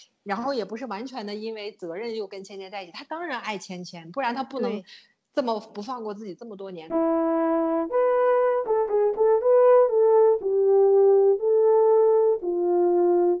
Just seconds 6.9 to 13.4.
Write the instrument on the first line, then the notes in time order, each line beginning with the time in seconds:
horn
6.90 E4
7.90 B4
8.66 A4
8.89 G#4
9.16 A4
9.41 B4
9.89 A4
10.41 G4
11.39 A4
12.42 F4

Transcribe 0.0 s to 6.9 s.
然后也不是完全的因为责任又跟芊芊在一起，他当然爱芊芊，不然他不能这么不放过自己这么多年。